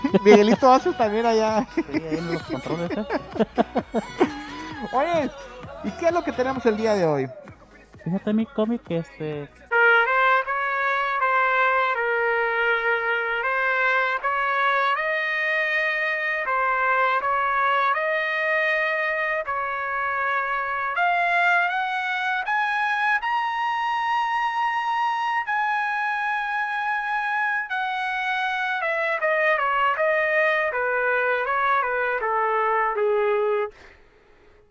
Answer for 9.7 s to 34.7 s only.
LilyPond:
\new Staff \with { instrumentName = "trumpet" } { \time 4/4 \tempo 4 = 80 ais'8 c''8 cis''4 c''4 ais'4~ | ais'4 c''4 cis''4 dis''4~ | dis''4 c''4 cis''4 dis''4~ | dis''4 cis''2 f''4 |
fis''4 gis''4 ais''2~ | ais''4 gis''2. | fis''4. e''8 dis''8 cis''8 dis''4 | b'4 cis''8 b'8 a'4 gis'4 | }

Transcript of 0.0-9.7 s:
Miguelito hace también allá. Sí, ahí en los controles, ¿eh? Oye, ¿y qué es lo que tenemos el día de hoy? Fíjate mi cómic que este